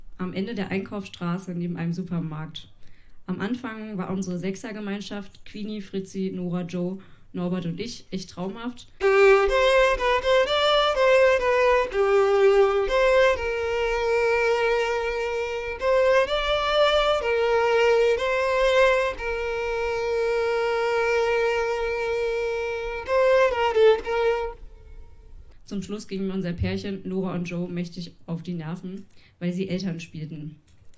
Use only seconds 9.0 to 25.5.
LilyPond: \new Staff \with { instrumentName = "violin" } { \time 4/4 \tempo 4 = 124 g'4 c''4 b'8 c''8 d''4 | c''4 b'4 g'2 | c''4 ais'2.~ | ais'2 c''4 d''4~ |
d''4 ais'2 c''4~ | c''4 ais'2.~ | ais'1~ | ais'4 c''4 ais'8 a'8 ais'4 | }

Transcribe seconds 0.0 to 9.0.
Am Ende der Einkaufsstraße neben einem Supermarkt. Am Anfang war unsere Sechsergemeinschaft, Queenie, Fritzi, Nora, Joe, Norbert und ich, echt traumhaft.